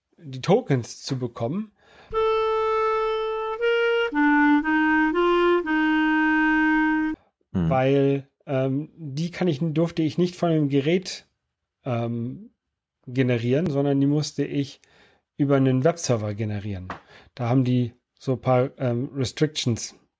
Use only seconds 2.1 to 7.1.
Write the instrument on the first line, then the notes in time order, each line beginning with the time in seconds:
clarinet
2.12 A4
3.59 A#4
4.11 D4
4.61 D#4
5.12 F4
5.63 D#4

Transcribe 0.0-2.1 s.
die Tokens zu bekommen,